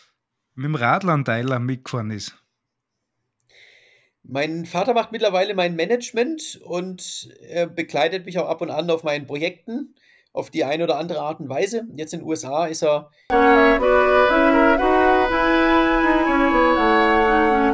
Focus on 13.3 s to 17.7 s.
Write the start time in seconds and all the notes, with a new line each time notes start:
13.30 A#3 C#4 C#5 F#5
13.55 E5
13.77 B3 F#4 B4 D5
14.28 C#4 E4 E5
14.52 A#4
14.77 D#4 F#4 B4 F#5
15.28 E4 G#5
16.03 D#4
16.25 C#4 C#5
16.51 B3
16.74 A3 F#5
17.26 D#4
17.50 C#4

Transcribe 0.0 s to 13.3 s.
mit dem Radlandeiler mitgefahren ist. Mein Vater macht mittlerweile mein Management und er begleitet mich auch ab und an auf meinen Projekten auf die eine oder andere Art und Weise. Jetzt in den USA ist er